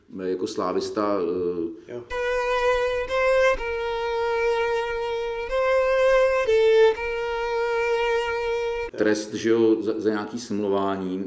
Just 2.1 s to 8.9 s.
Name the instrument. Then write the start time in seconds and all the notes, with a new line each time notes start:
violin
2.10 B4
3.08 C5
3.58 A#4
5.49 C5
6.45 A4
6.95 A#4